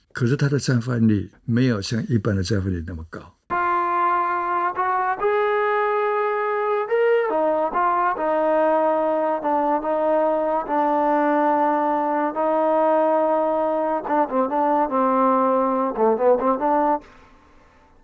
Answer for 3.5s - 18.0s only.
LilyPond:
\new Staff \with { instrumentName = "trombone" } { \time 4/4 \tempo 4 = 142 f'2. fis'4 | gis'1 | ais'4 dis'4 f'4 dis'4~ | dis'2 d'4 dis'4~ |
dis'4 d'2.~ | d'4 dis'2.~ | dis'4 d'8 c'8 d'4 c'4~ | c'4. a8 b8 c'8 d'4 | }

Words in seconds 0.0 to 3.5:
可是他的再犯率没有像一般的再犯率那么高。